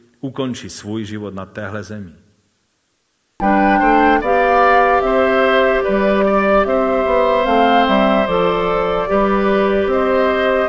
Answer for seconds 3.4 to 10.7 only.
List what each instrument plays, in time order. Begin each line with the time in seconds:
3.40 bassoon G3, clarinet D4, oboe B4, flute G5
3.79 bassoon A3, oboe C5
4.20 bassoon B3, clarinet G4, oboe D5, flute F5
5.00 bassoon C4, oboe C5, flute E5
5.83 bassoon G3, oboe B4, flute D5
6.26 oboe D5
6.64 bassoon C4, oboe C5, flute E5
7.05 bassoon B3
7.44 bassoon A3, clarinet C4, flute F5
7.87 bassoon G3, flute E5
8.26 bassoon F3, clarinet A4, flute D5
9.07 bassoon G3, clarinet G4, oboe B4
9.86 bassoon C4, oboe C5, flute D#5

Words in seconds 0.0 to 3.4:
ukončí svůj život na téhle zemi.